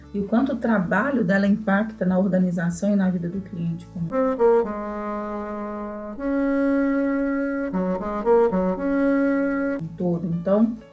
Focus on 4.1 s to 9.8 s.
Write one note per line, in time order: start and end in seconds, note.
4.10 4.36 C4
4.38 4.63 A#3
4.63 6.16 G#3
6.16 7.72 C#4
7.72 7.98 F#3
7.99 8.23 G#3
8.23 8.49 A#3
8.50 8.76 F#3
8.76 9.79 C#4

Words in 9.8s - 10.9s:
um todo. Então,